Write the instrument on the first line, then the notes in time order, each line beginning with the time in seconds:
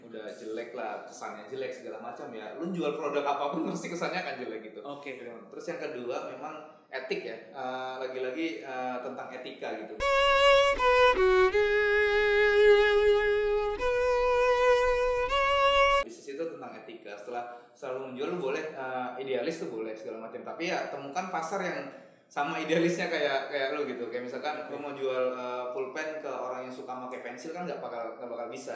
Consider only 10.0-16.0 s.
violin
10.00 C#5
10.78 B4
11.16 F#4
11.51 G#4
13.78 B4
15.29 C#5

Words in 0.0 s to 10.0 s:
Udah jelek lah, kesannya jelek segala macam ya. Lu jual produk apa pun pasti kesannya akan jelek gitu. Oke. Terus yang kedua memang etik ya. Eh, Lagi-lagi eh, tentang etika gitu.